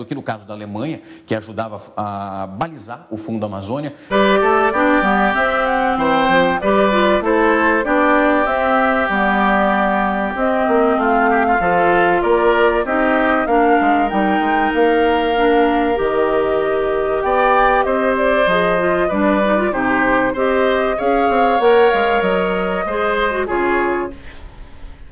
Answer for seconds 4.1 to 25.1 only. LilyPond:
<<
  \new Staff \with { instrumentName = "flute" } { \time 4/4 \tempo 4 = 96 d''2 e''8 fis''8 g''4 | d''4 c''4 d''4 e''4 | d''2 dis''4 f''4~ | f''4 d''4 dis''4 f''4 |
g''4 f''2 dis''4~ | dis''4 g''4 dis''8 d''8 dis''4 | d''4 c''4 dis''4 f''4 | fis''8 f''8 dis''2 cis''4 | }
  \new Staff \with { instrumentName = "oboe" } { \time 4/4 b'8 a'8 g'2 c''4 | b'4 a'4 g'2~ | g'2. f'8 g'16 f'16 | a'4 ais'4 g'4 ais'4~ |
ais'1~ | ais'4 d''4 c''2 | b'4 g'4 c''4 cis''4~ | cis''2 c''4 gis'4 | }
  \new Staff \with { instrumentName = "clarinet" } { \time 4/4 g'4 d'8 b8 c'2 | g'8 f'8 e'4 d'4 c'4 | b2 c'2 | f'2 dis'4 d'4 |
dis'2 d'4 g'4~ | g'2. gis'8 f'8 | d'8 dis'16 f'16 dis'4 g'4 gis'4 | ais'2 gis'8. fis'16 f'4 | }
  \new Staff \with { instrumentName = "bassoon" } { \time 4/4 g8 a8 b8 g8 c'4 e8 f8 | g4 a4 b4 c'4 | g2 c'8 ais8 a4 | f4 ais4 c'4 ais8 gis8 |
g8 gis8 ais2 dis4~ | dis4 b4 c'4 f4 | g4 c4 c'4 cis'8 c'8 | ais8 gis8 fis4 gis4 cis4 | }
>>